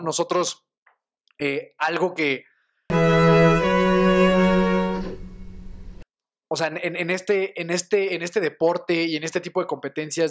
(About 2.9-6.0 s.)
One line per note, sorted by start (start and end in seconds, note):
2.90 3.60 E3
2.90 3.60 G#4
2.90 4.30 B4
2.90 3.62 E5
3.61 5.02 F#3
3.61 5.00 F#4
3.61 5.01 C#5
4.32 5.01 A#4